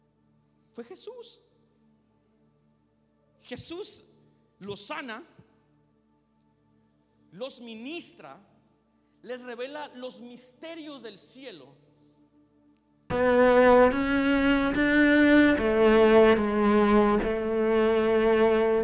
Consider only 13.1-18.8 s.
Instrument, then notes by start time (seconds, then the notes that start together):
cello
13.10 B3
13.91 C#4
14.74 D4
15.57 A3
16.37 G#3
17.23 A3